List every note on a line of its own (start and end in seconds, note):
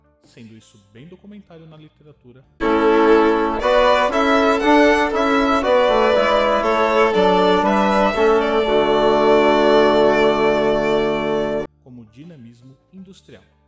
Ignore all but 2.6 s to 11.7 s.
2.60 3.61 A3
2.60 3.61 C#4
2.60 3.60 E4
2.60 3.59 A4
3.59 4.08 B3
3.59 4.11 F#4
3.59 4.11 B4
3.59 4.10 D5
4.08 4.58 C#4
4.08 4.61 E4
4.08 5.62 A4
4.08 4.59 E5
4.59 5.12 D4
4.59 5.13 D4
4.59 5.10 F#5
5.12 5.63 C#4
5.12 5.62 E4
5.12 5.63 E5
5.62 5.88 B3
5.62 6.12 F#4
5.62 6.63 B4
5.62 6.63 D5
5.88 6.13 A3
6.14 6.62 G#3
6.14 7.13 E4
6.62 7.12 A3
6.62 7.63 A4
6.62 7.13 C#5
7.13 7.62 F#3
7.13 8.13 D4
7.13 7.65 D5
7.62 8.12 G3
7.62 8.13 B4
7.62 8.40 E5
8.14 8.65 A3
8.14 8.62 C#4
8.14 8.66 A4
8.40 11.66 D5
8.62 11.66 D3
8.62 11.65 A3
8.62 11.66 F#4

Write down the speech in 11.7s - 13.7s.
como dinamismo industrial.